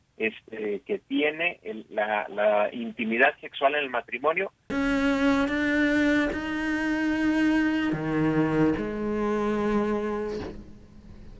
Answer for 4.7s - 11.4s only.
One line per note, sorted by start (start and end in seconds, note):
4.70 5.48 C#4
5.48 6.29 D4
6.32 7.92 D#4
7.92 8.73 D#3
8.77 10.39 G#3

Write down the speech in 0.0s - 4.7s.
este, que tiene la, la, intimidad sexual en el matrimonio,